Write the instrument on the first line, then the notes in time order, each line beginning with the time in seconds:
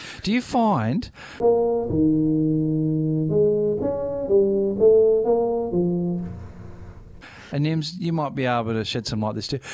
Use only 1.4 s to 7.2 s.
tuba
1.40 A#3
1.89 D#3
3.29 G#3
3.81 C#4
4.28 G3
4.78 A3
5.24 A#3
5.72 F3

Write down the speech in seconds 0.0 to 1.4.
Do you find,